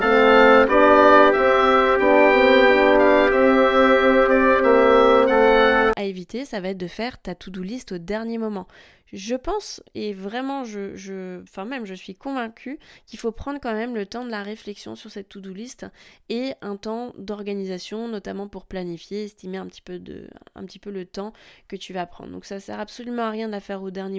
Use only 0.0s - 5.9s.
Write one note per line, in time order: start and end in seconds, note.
0.00 0.67 A3
0.00 0.68 C4
0.00 0.66 A4
0.00 0.66 F5
0.67 1.33 B3
0.67 1.34 D4
0.67 5.29 G4
0.67 1.32 D5
1.32 2.00 C4
1.32 1.99 C4
1.32 1.98 E5
1.99 3.31 B3
1.99 2.33 D4
1.99 2.98 G5
2.33 2.66 C4
2.68 3.30 D4
2.99 3.30 F5
3.30 5.93 C4
3.30 4.62 C4
3.30 4.29 E5
4.29 4.62 D5
4.63 5.29 A#3
4.63 5.26 E5
5.26 5.93 A3
5.26 5.93 A4
5.26 5.92 F#5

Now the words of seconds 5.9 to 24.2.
à éviter, ça va être de faire ta to-do list au dernier moment. Je pense, et vraiment, je, enfin même, je suis convaincue qu'il faut prendre quand même le temps de la réflexion sur cette to-do list et un temps d'organisation, notamment pour planifier, estimer un petit peu de, un petit peu le temps que tu vas prendre. Donc ça sert absolument à rien de la faire au dernier